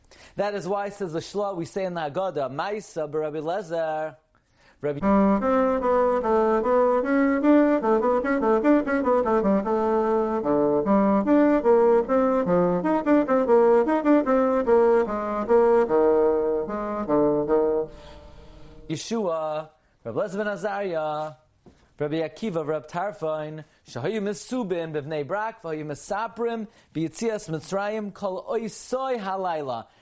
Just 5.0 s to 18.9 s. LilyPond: \new Staff \with { instrumentName = "bassoon" } { \time 4/4 \tempo 4 = 149 g4 c'4 b4 a4 | b4 cis'4 d'4 a8 b8 | cis'8 a8 d'8 cis'8 b8 a8 g8 a8~ | a4. d4 g4 d'8~ |
d'8 ais4 c'4 f4 dis'8 | d'8 c'8 ais4 dis'8 d'8 c'4 | ais4 gis4 ais4 dis4~ | dis4 gis4 d4 dis4 | }